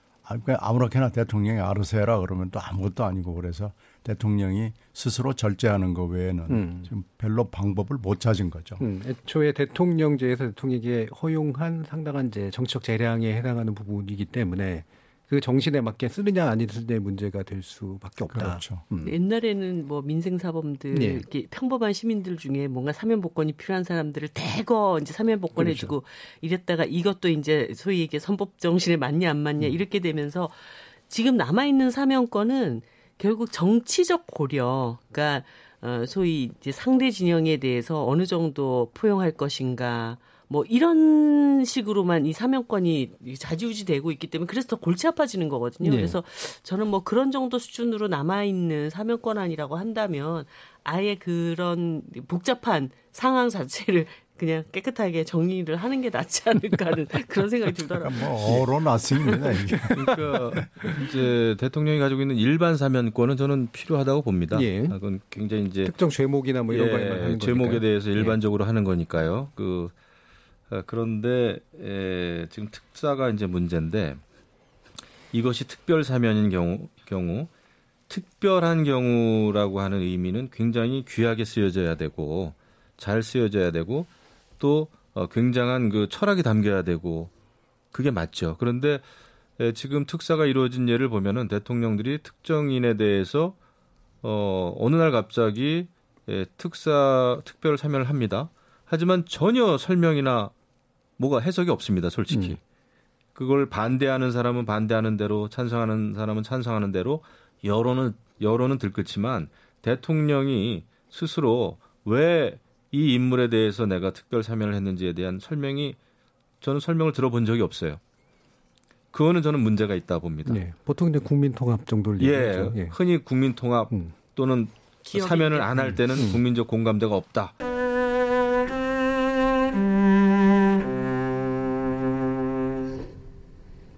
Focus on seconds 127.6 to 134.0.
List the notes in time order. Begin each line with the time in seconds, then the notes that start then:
127.60 B3
128.69 C4
129.72 G3
130.83 C3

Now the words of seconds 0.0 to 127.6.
아무렇게나 대통령이 알아서 해라 그러면 또 아무것도 아니고 그래서 대통령이 스스로 절제하는 것 외에는 음. 지금 별로 방법을 못 찾은 거죠. 음. 애초에 대통령제에서 대통령에게 허용한 상당한 이제 정치적 재량에 해당하는 부분이기 때문에 그 정신에 맞게 쓰느냐 아니느냐의 문제가 될 수밖에 없다. 그렇죠. 음. 옛날에는 뭐 민생 사범들 네. 평범한 시민들 중에 뭔가 사면 복권이 필요한 사람들을 대거 이제 사면 복권 그렇죠. 해주고 이랬다가 이것도 이제 소위 얘기 선법 정신에 맞냐 안 맞냐 음. 이렇게 되면서 지금 남아 있는 사면권은 결국 정치적 고려, 그러니까 어 소위 이제 상대 진영에 대해서 어느 정도 포용할 것인가, 뭐 이런 식으로만 이 사명권이 자지우지되고 있기 때문에 그래서 더 골치 아파지는 거거든요. 네. 그래서 저는 뭐 그런 정도 수준으로 남아 있는 사명권아니라고 한다면 아예 그런 복잡한 상황 자체를 그냥 깨끗하게 정리를 하는 게 낫지 않을까 하는 그런 생각이 들더라고요. 뭐 어로놨습니다 이게. 그러니까 이제 대통령이 가지고 있는 일반 사면권은 저는 필요하다고 봅니다. 예. 그건 굉장히 이제 특정 죄목이나 뭐 이런 예, 거에만 죄목에 대해서 예. 일반적으로 예. 하는 거니까요. 그 어, 그런데 에, 지금 특사가 이제 문제인데 이것이 특별 사면인 경우 경우 특별한 경우라고 하는 의미는 굉장히 귀하게 쓰여져야 되고 잘 쓰여져야 되고 또 어, 굉장한 그 철학이 담겨야 되고 그게 맞죠. 그런데 에, 지금 특사가 이루어진 예를 보면은 대통령들이 특정인에 대해서 어, 어느 날 갑자기 에, 특사 특별 사면을 합니다. 하지만 전혀 설명이나 뭐가 해석이 없습니다, 솔직히. 음. 그걸 반대하는 사람은 반대하는 대로 찬성하는 사람은 찬성하는 대로 여론은 여론은 들끓지만 대통령이 스스로 왜 이 인물에 대해서 내가 특별 사면을 했는지에 대한 설명이 저는 설명을 들어본 적이 없어요. 그거는 저는 문제가 있다 봅니다. 네, 보통 이제 국민통합 정도를 예, 얘기하죠. 예. 흔히 국민통합 음. 또는 사면을 안 할 때는 음. 국민적 공감대가 없다.